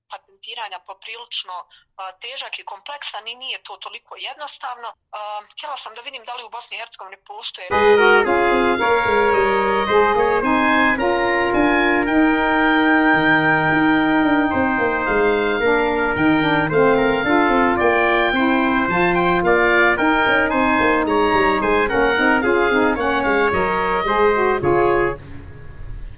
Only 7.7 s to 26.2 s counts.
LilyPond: <<
  \new Staff \with { instrumentName = "oboe" } { \time 4/4 \tempo 4 = 110 dis''4 f''2 dis''4~ | dis''4 gis''4 ais''4 gis''4 | g''1~ | g''4. f''2 g''8~ |
g''8 f''2 g''4.~ | g''8 a''8 g''8 f''4 g''4 gis''8~ | gis''8 ais''4 gis''8 fis''4 f''4 | fis''8 f''8 dis''2 cis''4 | }
  \new Staff \with { instrumentName = "trumpet" } { \time 4/4 b'8 ais'8 gis'4 cis''2 | c''8 cis''8 c''4 ais'2~ | ais'1~ | ais'8 c''2 ais'4.~ |
ais'8 c''8 ais'8 a'4 d''4 c''8~ | c''4. d''4 ais'4 c''8~ | c''8 cis''4 c''8 ais'4 gis'4 | cis''2 c''4 gis'4 | }
  \new Staff \with { instrumentName = "saxophone" } { \time 4/4 gis'8 fis'8 f'4 ais'2 | gis'4 dis'4 f'2 | dis'1~ | dis'2~ dis'8 d'4 dis'8 |
d'8 c'4 f'2 e'8~ | e'8 f'2 dis'4.~ | dis'2 cis'8 dis'8 f'8 dis'8 | cis'4 ais'4 gis'8 fis'8 f'4 | }
  \new Staff \with { instrumentName = "tuba" } { \time 4/4 gis4 cis'8 c'8 ais8 gis8 g4 | gis8 ais8 c'4 cis'4 d'4 | dis'2 dis4 dis'4 | d'8 c'8 ais8 gis4 ais4 dis8~ |
dis8 a4 d'8 c'8 ais4 c'8~ | c'8 f4 ais4 dis'8 cis'8 c'8 | ais8 gis8 g8 gis8 ais8 c'8 cis'8 c'8 | ais8 gis8 fis4 gis4 cis4 | }
>>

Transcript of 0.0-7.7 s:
patentiranja poprilično težak i kompleksan i nije to toliko jednostavno, jednostavno um, htjela sam da vidim da li u Bosni i Hercegovini postoje